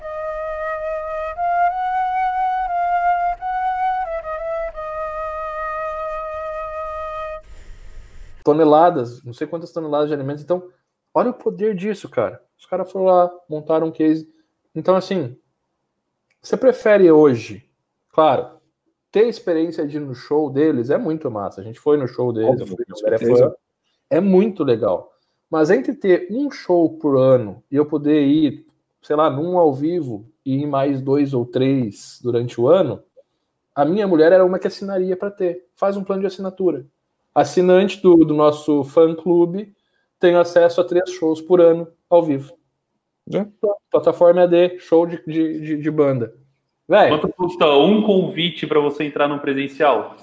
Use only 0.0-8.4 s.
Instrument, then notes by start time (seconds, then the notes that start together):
flute
0.00 D#5
1.35 F5
1.69 F#5
2.67 F5
3.39 F#5
4.04 E5
4.22 D#5
4.38 E5
4.73 D#5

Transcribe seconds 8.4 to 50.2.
toneladas, não sei quantas toneladas de alimentos. Então, olha o poder disso, cara. Os caras foram lá, montaram um case. Então, assim, você prefere hoje, claro, ter experiência de ir no show deles é muito massa. A gente foi no show deles, fui, é muito legal. Mas entre ter um show por ano e eu poder ir, sei lá, num ao vivo e ir mais dois ou três durante o ano, a minha mulher era uma que assinaria para ter. Faz um plano de assinatura. Assinante do, do nosso fã clube tem acesso a três shows por ano ao vivo. É. Plataforma AD, show de, de, de, de banda. Véio. Quanto custa um convite para você entrar num presencial?